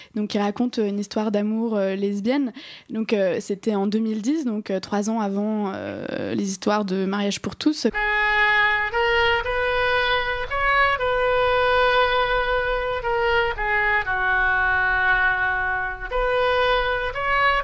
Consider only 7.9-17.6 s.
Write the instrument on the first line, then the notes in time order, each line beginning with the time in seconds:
oboe
7.93 G#4
8.92 A#4
9.44 B4
10.50 C#5
10.98 B4
13.02 A#4
13.56 G#4
14.05 F#4
16.11 B4
17.14 C#5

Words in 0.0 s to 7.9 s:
donc qui raconte une histoire d'amour lesbienne. Donc c'était en 2010, donc trois ans avant les histoires de mariage pour tous.